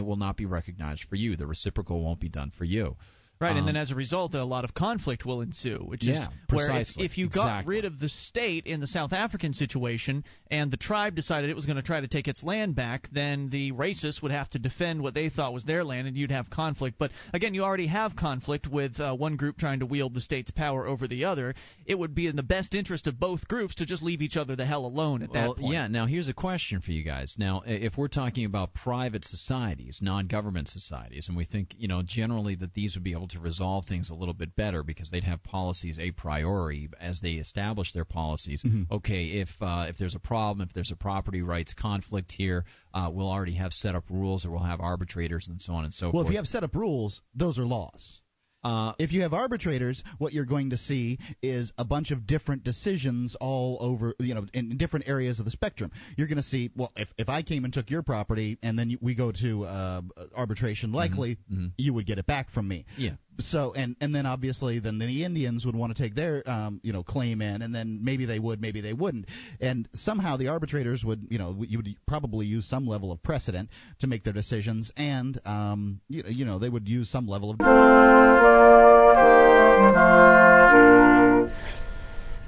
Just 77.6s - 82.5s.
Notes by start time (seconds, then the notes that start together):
77.60 A3 C4 F4 C5
78.37 A#3 D5
79.15 D#3 G4 C5
79.53 A3
79.73 G3
79.92 F3 A3 F4
80.68 A#2 D4 A#4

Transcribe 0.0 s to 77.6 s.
will not be recognized for you. The reciprocal won't be done for you. Right, and Um, then as a result, a lot of conflict will ensue, which Yeah, is where if, if you got rid of the state in the South African situation and the tribe decided it was going to try to take its land back, then the racists would have to defend what they thought was their land, and you'd have conflict. But again, you already have conflict with uh, one group trying to wield the state's power over the other. It would be in the best interest of both groups to just leave each other the hell alone at Well, that point. yeah. Now here's a question for you guys. Now, if we're talking about private societies, non-government societies, and we think, you know, generally that these would be able to resolve things a little bit better because they'd have policies a priori as they establish their policies. Mm-hmm. Okay, if uh, if there's a problem, if there's a property rights conflict here, uh, we'll already have set up rules, or we'll have arbitrators and so on and so Well, forth. Well, if you have set up rules, those are laws. Uh, If you have arbitrators, what you're going to see is a bunch of different decisions all over, you know, in different areas of the spectrum. You're going to see, well, if, if I came and took your property and then you, we go to uh, arbitration, likely you would get it back from me. Yeah. So and and then obviously then the Indians would want to take their um, you know claim in, and then maybe they would, maybe they wouldn't, and somehow the arbitrators would you know you would probably use some level of precedent to make their decisions, and um, you, you know they would use some level of